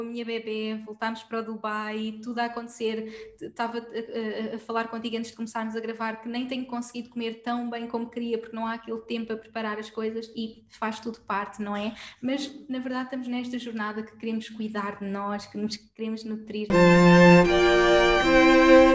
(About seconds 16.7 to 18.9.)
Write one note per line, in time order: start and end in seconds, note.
16.70 17.45 F3
16.70 18.21 F4
16.70 17.45 C5
16.70 17.44 A5
17.44 18.20 A#3
17.44 18.24 D5
17.44 18.94 G5
18.21 18.94 C4
18.21 18.94 E4
18.21 18.94 C5